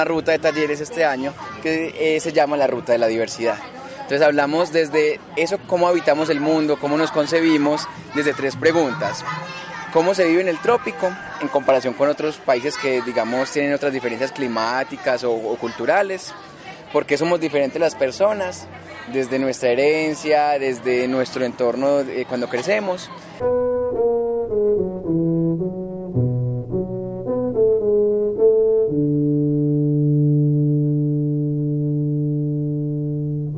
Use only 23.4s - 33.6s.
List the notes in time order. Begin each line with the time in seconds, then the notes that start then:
23.40 B3
23.94 A#3
24.49 G#3
24.76 F#3
25.04 E3
25.58 F#3
26.14 B2
26.71 F#3
27.26 B3
27.54 A3
27.79 G#3
28.37 A3
28.88 D3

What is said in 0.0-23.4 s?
ruta de talleres este año que eh, se llama la Ruta de la Diversidad. Entonces hablamos desde eso, cómo habitamos el mundo, cómo nos concebimos, desde tres preguntas. ¿Cómo se vive en el trópico en comparación con otros países que, digamos, tienen otras diferencias climáticas o, culturales? ¿Por qué somos diferentes las personas? Desde nuestra herencia, desde nuestro entorno eh, cuando crecemos.